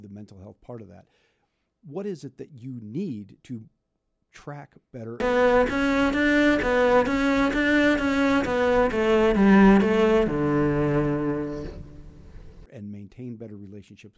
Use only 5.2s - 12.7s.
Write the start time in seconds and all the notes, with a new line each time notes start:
5.20 B3
5.69 C#4
6.13 D4
6.62 B3
7.06 C#4
7.53 D4
7.98 C#4
8.44 B3
8.91 A3
9.35 G3
9.81 A3
10.27 D3